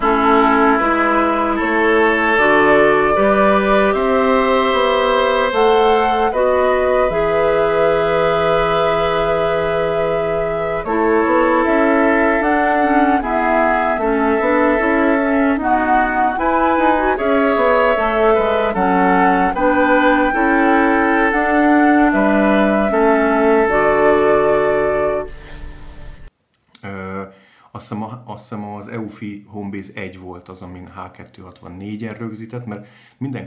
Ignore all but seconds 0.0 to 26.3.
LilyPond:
<<
  \new Staff \with { instrumentName = "flute" } { \time 4/4 \tempo 4 = 76 a'4 b'4 cis''4 d''4~ | d''4 e''2 fis''4 | dis''4 e''2.~ | e''4.~ e''16 cis''4 e''4 fis''16~ |
fis''8. e''2. fis''16~ | fis''8. gis''4 e''2 fis''16~ | fis''8. g''2~ g''16 fis''4 | e''2 d''2 | }
  \new Staff \with { instrumentName = "oboe" } { \time 4/4 e'2 a'2 | b'4 c''2. | b'1~ | b'4.~ b'16 a'2~ a'16~ |
a'8. gis'4 a'2 fis'16~ | fis'8. b'4 cis''4. b'8 a'16~ | a'8. b'4 a'2~ a'16 | b'4 a'2. | }
  \new Staff \with { instrumentName = "clarinet" } { \time 4/4 cis'4 e'2 fis'4 | g'2. a'4 | fis'4 gis'2.~ | gis'4.~ gis'16 e'2 d'16~ |
d'16 cis'8 b4 cis'8 d'8 e'8 cis'8 b16~ | b8. e'8. fis'16 gis'4 a'4 cis'16~ | cis'8. d'4 e'4~ e'16 d'4~ | d'4 cis'4 fis'2 | }
  \new Staff \with { instrumentName = "bassoon" } { \time 4/4 a4 gis4 a4 d4 | g4 c'4 b4 a4 | b4 e2.~ | e4.~ e16 a8 b8 cis'4 d'16~ |
d'8. e'4 a8 b8 cis'4 dis'16~ | dis'8. e'8 dis'8 cis'8 b8 a8 gis8 fis16~ | fis8. b4 cis'4~ cis'16 d'4 | g4 a4 d2 | }
>>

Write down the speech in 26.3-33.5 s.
Ö, azt hiszem, azt hiszem az EUFI Homebase 1 volt az, amin H264-en rögzített, mert minden